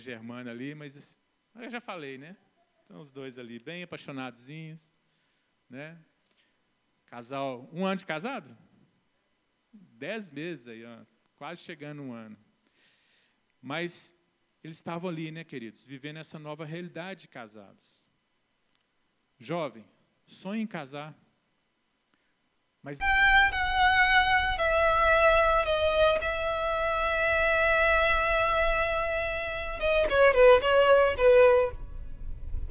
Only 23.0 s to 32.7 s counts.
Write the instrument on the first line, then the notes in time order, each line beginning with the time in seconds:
violin
23.00 G5
23.52 F#5
24.58 E5
25.65 D#5
26.21 E5
29.80 D#5
30.09 C#5
30.34 B4
30.61 C#5
31.17 B4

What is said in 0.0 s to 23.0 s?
Germana ali, mas eu já falei, né? Estão os dois ali bem apaixonadinhos, né? Casal, um ano de casado? dez meses aí, ó, quase chegando um ano. Mas eles estavam ali, né, queridos, vivendo essa nova realidade de casados. Jovem, sonhe em casar, mas